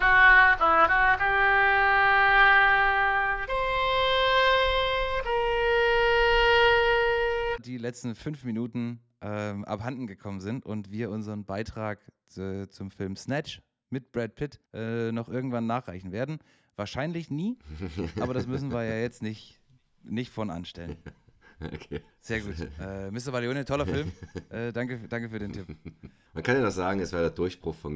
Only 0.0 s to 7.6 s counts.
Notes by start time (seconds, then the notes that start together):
0.00 F#4
0.59 E4
0.88 F#4
1.18 G4
3.48 C5
5.24 A#4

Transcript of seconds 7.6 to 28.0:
die letzten fünf Minuten ähm, abhanden gekommen sind und wir unseren Beitrag äh, zum Film Snatch mit Brad Pitt äh, noch irgendwann nachreichen werden. Wahrscheinlich nie, aber das müssen wir ja jetzt nicht, nicht von anstellen. Okay. Sehr gut. Äh, Mr. Baleone, toller Film. Äh, danke, danke für den Tipp. Man kann ja noch sagen, es war der Durchbruch von